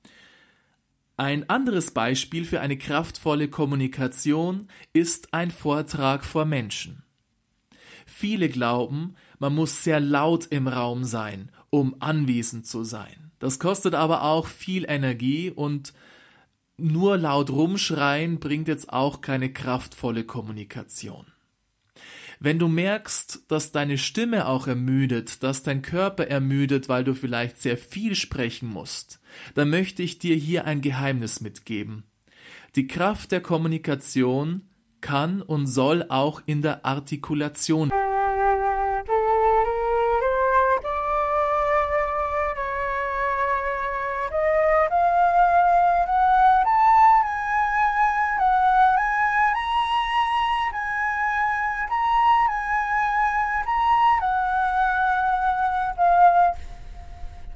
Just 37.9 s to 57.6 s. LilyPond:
\new Staff \with { instrumentName = "flute" } { \time 4/4 \tempo 4 = 103 g'2 a'4 ais'4 | c''4 d''2. | cis''2. dis''4 | f''2 fis''4 a''4 |
gis''2 fis''4 gis''4 | ais''2 gis''2 | ais''4 gis''2 ais''4 | fis''2. f''4 | }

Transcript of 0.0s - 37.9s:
Ein anderes Beispiel für eine kraftvolle Kommunikation ist ein Vortrag vor Menschen. Viele glauben, man muss sehr laut im Raum sein, um anwesend zu sein. Das kostet aber auch viel Energie und nur laut rumschreien bringt jetzt auch keine kraftvolle Kommunikation. Wenn du merkst, dass deine Stimme auch ermüdet, dass dein Körper ermüdet, weil du vielleicht sehr viel sprechen musst, dann möchte ich dir hier ein Geheimnis mitgeben. Die Kraft der Kommunikation kann und soll auch in der Artikulation